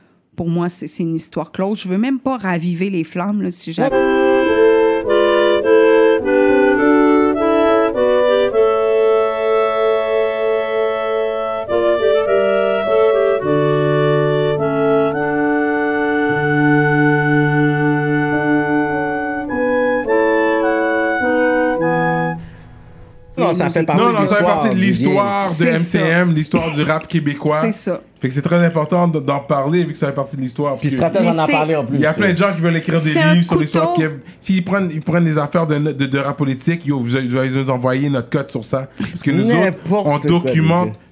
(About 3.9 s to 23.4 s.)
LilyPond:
<<
  \new Staff \with { instrumentName = "clarinet" } { \time 4/4 \tempo 4 = 104 c''2 d''4 c''4 | b'4 a'4 e''4 d''4 | e''1~ | e''4. d''4 e''4.~ |
e''8 d''2 e''4 fis''8~ | fis''1~ | fis''2. gis''4 | a''4 fis''2 gis''4 | }
  \new Staff \with { instrumentName = "horn" } { \time 4/4 g'4 a'4 b'4 a'4 | g'4 fis'4 a'4 b'4 | cis''1~ | cis''4. d''2 cis''8~ |
cis''8 a'2.~ a'8~ | a'1~ | a'2. b'4 | cis''2 b'2 | }
  \new Staff \with { instrumentName = "clarinet" } { \time 4/4 e'2 f'4 e'4 | d'2 e'4 fis'8 g'8 | a'1~ | a'4. f'8 g'16 a'16 ais'4 a'8 |
g'8 fis'2 cis'4 d'8~ | d'1~ | d'1 | e'2 dis'4 b4 | }
  \new Staff \with { instrumentName = "tuba" } { \time 4/4 c'4 a4 gis4 a4 | b8 c'8 d'4. cis'8 b4 | a1~ | a4. ais8 a8 g4 a8~ |
a8 d2 a4 d'8~ | d'4. d2~ d8~ | d4 d'4 cis'4 b4 | a2 b4 e4 | }
>>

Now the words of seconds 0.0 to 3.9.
pour moi, c'est c'est une histoire close. Je veux même pas raviver les flammes, là, si jamais.